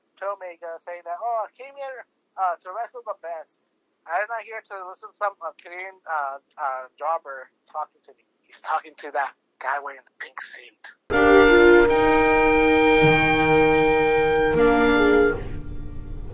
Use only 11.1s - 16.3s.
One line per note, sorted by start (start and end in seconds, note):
11.10 11.88 D4
11.10 11.49 G4
11.10 14.95 A#4
11.10 11.88 F5
11.49 11.87 F4
11.87 14.56 D#4
11.87 13.02 D#4
11.87 14.57 G5
13.02 14.54 D#3
14.54 15.31 A#3
14.54 15.33 D4
14.54 15.34 F5
14.95 15.34 G#4